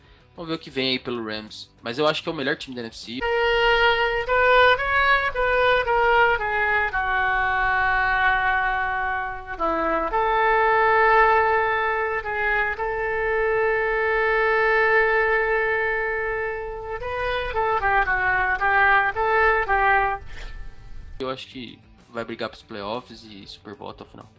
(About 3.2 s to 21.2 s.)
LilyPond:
\new Staff \with { instrumentName = "oboe" } { \time 4/4 \tempo 4 = 113 ais'2 b'4 cis''4 | b'4 ais'4 gis'4 fis'4~ | fis'1 | e'4 a'2.~ |
a'4 gis'4 a'2~ | a'1~ | a'2 b'4 a'8 g'8 | fis'4 g'4 a'4 g'4 | }